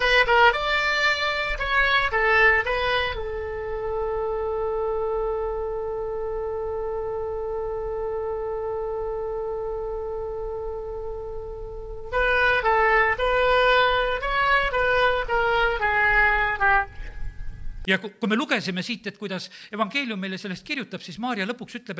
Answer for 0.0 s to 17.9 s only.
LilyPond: \new Staff \with { instrumentName = "oboe" } { \time 4/4 \tempo 4 = 114 b'8 ais'8 d''2 cis''4 | a'4 b'4 a'2~ | a'1~ | a'1~ |
a'1~ | a'2. b'4 | a'4 b'2 cis''4 | b'4 ais'4 gis'4. g'8 | }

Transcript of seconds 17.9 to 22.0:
ja kui me lugesime siit, et kuidas evangeelium meile sellest kirjutab, siis Maarja lõpuks ütleb,